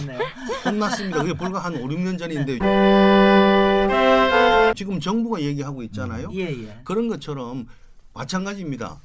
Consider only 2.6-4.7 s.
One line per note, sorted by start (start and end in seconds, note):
2.60 3.89 G3
2.60 4.31 G4
2.60 3.88 B4
2.60 3.90 D5
3.88 4.30 C4
3.88 4.73 C5
3.88 4.30 E5
4.30 4.52 B3
4.30 4.73 A4
4.30 4.73 F5
4.53 4.73 A3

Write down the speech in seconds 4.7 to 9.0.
지금 정부가 얘기하고 있잖아요. 예, 예. 그런 것처럼 마찬가지입니다.